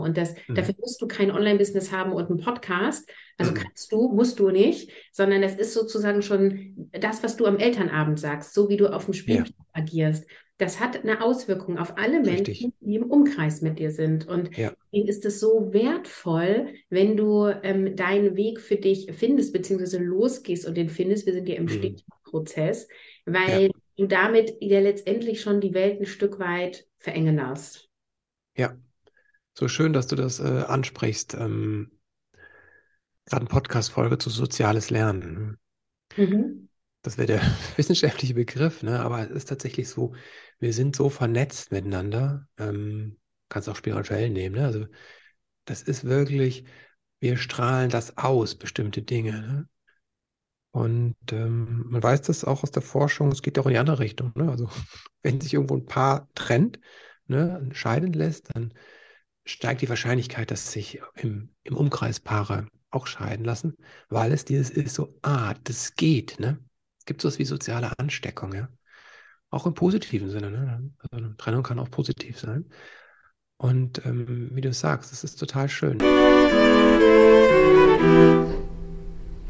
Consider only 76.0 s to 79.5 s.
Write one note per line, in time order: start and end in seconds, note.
76.00 76.49 B3
76.00 76.51 D4
76.00 76.50 F#4
76.00 76.99 D5
76.50 77.00 G#3
76.50 76.98 B3
76.50 77.48 E4
76.98 77.47 A3
76.98 77.49 A3
76.98 77.73 C5
77.49 77.99 D#3
77.49 77.97 F#3
77.49 77.97 F#4
77.75 77.86 B4
77.86 77.99 A4
77.97 78.50 E3
77.97 78.47 B3
77.97 78.46 E4
77.97 78.50 G4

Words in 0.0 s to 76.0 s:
Und das, mhm. dafür musst du kein Online-Business haben und einen Podcast. Also mhm. kannst du, musst du nicht, sondern das ist sozusagen schon das, was du am Elternabend sagst, so wie du auf dem Spielplatz ja. agierst. Das hat eine Auswirkung auf alle Menschen, Richtig. die im Umkreis mit dir sind. Und Ja. deswegen ist es so wertvoll, wenn du ähm, deinen Weg für dich findest, beziehungsweise losgehst und den findest. Wir sind ja im Mhm. stetigen Prozess, weil du damit ja letztendlich schon die Welt ein Stück weit verengen darfst. Ja. So schön, dass du das äh, ansprichst. Ähm, gerade eine Podcast-Folge zu soziales Lernen. Mhm. Das wäre der wissenschaftliche Begriff, ne? Aber es ist tatsächlich so, wir sind so vernetzt miteinander. Ähm, kannst auch spirituell nehmen, ne? Also das ist wirklich, wir strahlen das aus, bestimmte Dinge, ne? Und ähm, man weiß das auch aus der Forschung, es geht auch in die andere Richtung, ne? Also wenn sich irgendwo ein Paar trennt, ne, scheiden lässt, dann steigt die Wahrscheinlichkeit, dass sich im, im Umkreis Paare auch scheiden lassen, weil es dieses ist so, ah, das geht, ne? Es gibt sowas wie soziale Ansteckung, ja. Auch im positiven Sinne, ne? Also eine Trennung kann auch positiv sein. Und ähm, wie du sagst, es ist total schön.